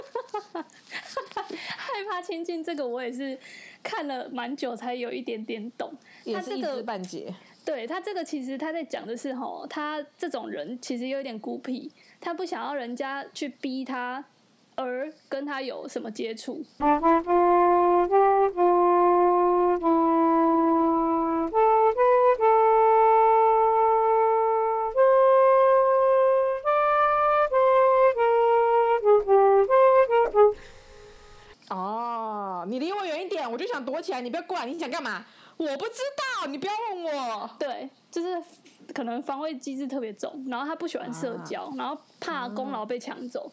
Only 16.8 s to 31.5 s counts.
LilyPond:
\new Staff \with { instrumentName = "saxophone" } { \time 4/4 \tempo 4 = 140 d'8 e'8 f'2 g'4 | f'2. e'4~ | e'2. a'4 | b'4 a'2.~ |
a'2. c''4~ | c''2. d''4~ | d''4 c''4. ais'4.~ | ais'8 gis'8 g'4 c''4 ais'8 gis'8 | }